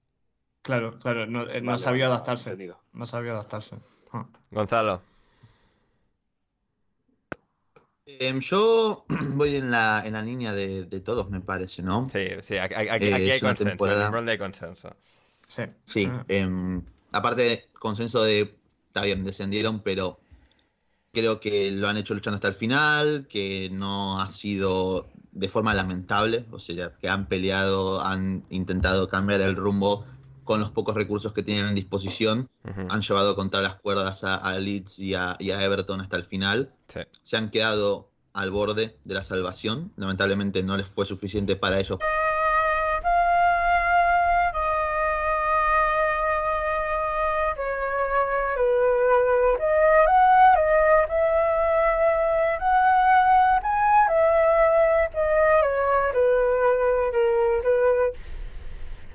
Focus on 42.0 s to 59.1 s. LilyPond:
\new Staff \with { instrumentName = "flute" } { \time 4/4 \tempo 4 = 119 dis''2 f''2~ | f''4 dis''2.~ | dis''2. cis''4~ | cis''4 b'2 dis''4 |
fis''4 dis''4 e''2~ | e''4 fis''2 gis''4 | e''2 dis''4 cis''4 | b'2 ais'4 b'4 | }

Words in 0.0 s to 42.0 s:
Claro, claro, no, eh, no sabía adaptarse. No sabía adaptarse. Ah. Gonzalo. Em, yo voy en la, en la línea de, todos, me parece, ¿no? Sí, sí, aquí, aquí, eh, hay consenso, en el de consenso. Sí. Sí, ah. em, aparte, consenso de está bien, descendieron, pero creo que lo han hecho luchando hasta el final, que no ha sido de forma lamentable, o sea, que han peleado, han intentado cambiar el rumbo con los pocos recursos que tienen en disposición, han llevado contra las cuerdas a, Leeds y a, Everton hasta el final, se han quedado al borde de la salvación, lamentablemente no les fue suficiente para ellos